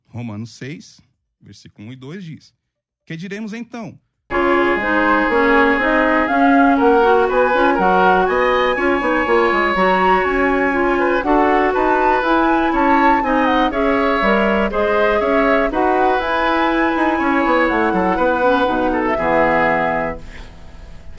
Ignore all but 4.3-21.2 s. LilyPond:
<<
  \new Staff \with { instrumentName = "flute" } { \time 4/4 \tempo 4 = 121 cis''4 c''4 cis''4 dis''4 | f''4 fis''4 gis''4 fis''4 | gis''2. ais''4 | gis''2 fis''4 a''4 |
gis''4 a''4 gis''8 fis''8 e''4~ | e''4 dis''4 e''4 fis''4 | gis''2. fis''4~ | fis''4.~ fis''16 e''2~ e''16 | }
  \new Staff \with { instrumentName = "oboe" } { \time 4/4 gis'1~ | gis'4 ais'4 b'4 ais'4 | dis''4 cis''2.~ | cis''4. b'8 a'4 b'4~ |
b'4 cis''4 dis''4 cis''4~ | cis''4 c''4 cis''4 b'4~ | b'2 cis''4. a'8 | b'4. a'8 gis'2 | }
  \new Staff \with { instrumentName = "clarinet" } { \time 4/4 f'4 dis'4 cis'4 dis'4 | cis'4. fis'4 f'8 fis'4~ | fis'4 f'8 dis'8 f'4 fis'4~ | fis'4 f'4 fis'2 |
e'2 dis'4 gis'4 | ais'4 gis'2 fis'4 | e'1~ | e'8 cis'8 dis'4 b2 | }
  \new Staff \with { instrumentName = "bassoon" } { \time 4/4 cis4 gis4 ais4 c'4 | cis'4 ais4 b8 cis'8 fis4 | b4 cis'8 b8 ais8 gis8 fis4 | cis'2 d'4 dis'4 |
e'4 cis'4 c'4 cis'4 | g4 gis4 cis'4 dis'4 | e'4. dis'8 cis'8 b8 a8 fis8 | b4 b,4 e2 | }
>>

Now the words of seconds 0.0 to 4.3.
Romanos 6, versículo 1 e 2 diz: Que diremos então?